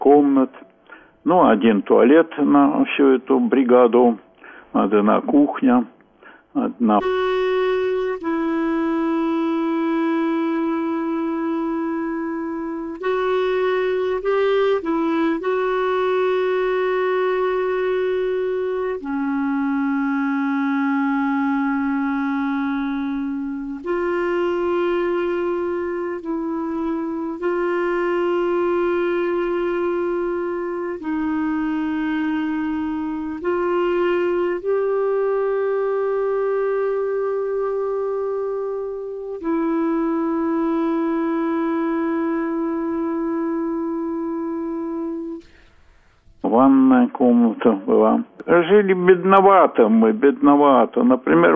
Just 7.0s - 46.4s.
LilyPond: \new Staff \with { instrumentName = "clarinet" } { \time 4/4 \tempo 4 = 50 fis'4 e'2.~ | e'4 fis'4 g'8 e'8 fis'4~ | fis'2 cis'2~ | cis'2 f'2 |
e'4 f'2. | dis'2 f'4 g'4~ | g'2. e'4~ | e'1 | }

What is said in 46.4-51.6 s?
ванная комната была. Жили бедновато мы, бедновато. Например,